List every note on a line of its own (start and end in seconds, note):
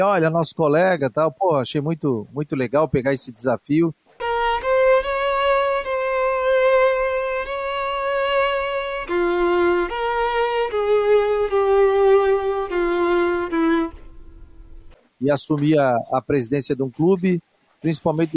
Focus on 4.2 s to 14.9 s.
4.20 4.61 A#4
4.62 5.03 C5
5.03 5.84 C#5
5.84 7.45 C5
7.45 9.07 C#5
9.08 9.89 F4
9.89 10.70 A#4
10.70 11.50 G#4
11.50 12.69 G4
12.69 13.50 F4
13.50 13.91 E4